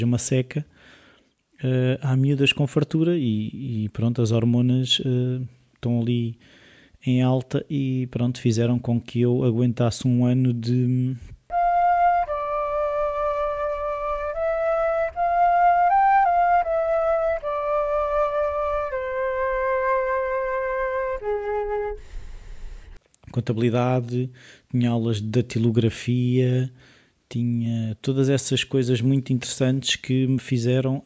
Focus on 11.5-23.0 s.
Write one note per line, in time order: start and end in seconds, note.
11.50 12.26 F5
12.27 14.33 D5
14.33 15.09 E5
15.15 15.89 F5
15.89 16.25 G5
16.25 16.63 F5
16.63 17.39 E5
17.41 18.91 D5
18.91 21.18 C5
21.20 21.96 G#4